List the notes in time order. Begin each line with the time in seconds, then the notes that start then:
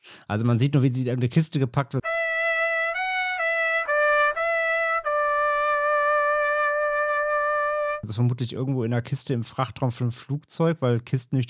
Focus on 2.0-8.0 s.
2.04 E5
2.94 F#5
3.38 E5
3.87 D5
4.35 E5
5.04 D5